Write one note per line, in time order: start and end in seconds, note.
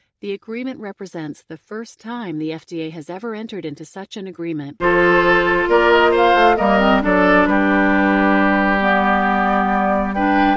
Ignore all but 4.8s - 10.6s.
4.80 5.66 F3
4.80 6.58 F4
4.80 5.69 A4
4.80 5.67 C5
5.68 6.34 A#3
5.68 6.11 A#4
5.68 5.91 D5
5.91 6.13 D#5
6.11 6.55 C5
6.11 6.56 F5
6.34 6.57 A3
6.56 7.03 G3
6.56 6.79 A#3
6.56 7.02 A#4
6.56 7.00 D#5
6.79 7.01 C4
7.01 7.47 F#3
7.01 8.79 D4
7.01 7.48 A4
7.01 7.46 D5
7.46 10.57 G3
7.46 10.15 G4
7.46 8.79 B4
8.80 10.13 B3
8.80 10.14 D5
10.14 10.57 D4
10.14 10.57 B4
10.14 10.57 G5